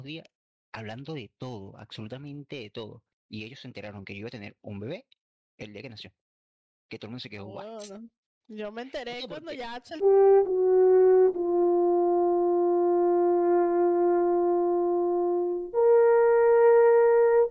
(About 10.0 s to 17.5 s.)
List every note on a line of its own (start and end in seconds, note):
10.00 10.44 G4
10.45 11.33 F#4
11.34 15.73 F4
15.73 17.49 A#4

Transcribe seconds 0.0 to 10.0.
días hablando de todo, absolutamente de todo. Y ellos se enteraron que yo iba a tener un bebé el día que nació. Que todo el mundo se quedó, Yo me enteré cuando ya Axel